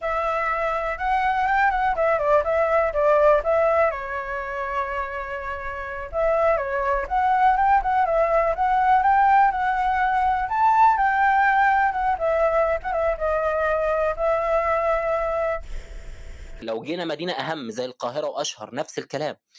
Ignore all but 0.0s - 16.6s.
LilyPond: \new Staff \with { instrumentName = "flute" } { \time 4/4 \tempo 4 = 123 e''2 fis''4 g''8 fis''8 | e''8 d''8 e''4 d''4 e''4 | cis''1~ | cis''8 e''4 cis''4 fis''4 g''8 |
fis''8 e''4 fis''4 g''4 fis''8~ | fis''4. a''4 g''4.~ | g''8 fis''8 e''4~ e''16 fis''16 e''8 dis''4~ | dis''4 e''2. | }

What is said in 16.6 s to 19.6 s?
لو جينا مدينة أهم زي القاهرة وأشهر نفس الكلام.